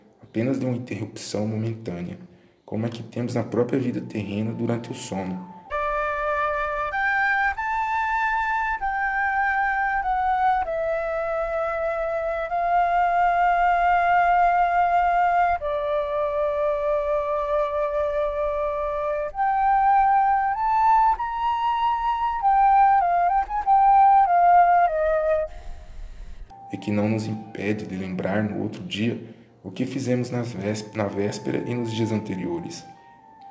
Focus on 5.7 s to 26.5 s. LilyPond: \new Staff \with { instrumentName = "flute" } { \time 4/4 \tempo 4 = 97 d''2 g''4 a''4~ | a''4 g''2 fis''4 | e''2. f''4~ | f''1 |
d''1~ | d''2 g''2 | a''4 ais''2 g''4 | f''8 g''16 gis''16 g''4 f''4 dis''4 | }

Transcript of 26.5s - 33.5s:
e que não nos impede de lembrar no outro dia o que fizemos na véspera e nos dias anteriores.